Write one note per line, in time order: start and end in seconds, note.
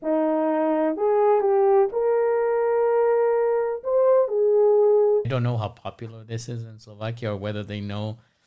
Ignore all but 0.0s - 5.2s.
0.02 0.96 D#4
0.96 1.40 G#4
1.40 1.88 G4
1.92 3.82 A#4
3.83 4.28 C5
4.28 5.23 G#4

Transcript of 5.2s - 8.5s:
don't know how popular this is in Slovakia or whether they know